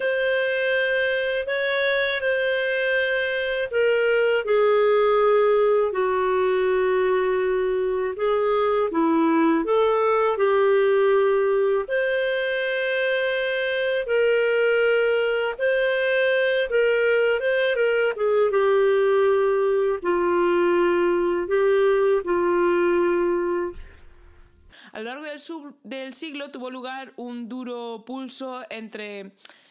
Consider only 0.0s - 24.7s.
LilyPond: \new Staff \with { instrumentName = "clarinet" } { \time 4/4 \tempo 4 = 81 c''2 cis''4 c''4~ | c''4 ais'4 gis'2 | fis'2. gis'4 | e'4 a'4 g'2 |
c''2. ais'4~ | ais'4 c''4. ais'4 c''8 | ais'8 gis'8 g'2 f'4~ | f'4 g'4 f'2 | }